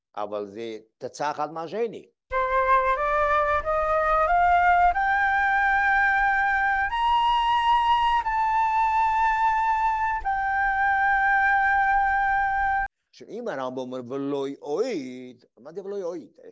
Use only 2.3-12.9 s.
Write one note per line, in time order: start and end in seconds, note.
2.31 2.96 C5
2.96 3.62 D5
3.63 4.27 D#5
4.27 4.93 F5
4.93 6.90 G5
6.90 8.22 A#5
8.23 10.21 A5
10.23 12.86 G5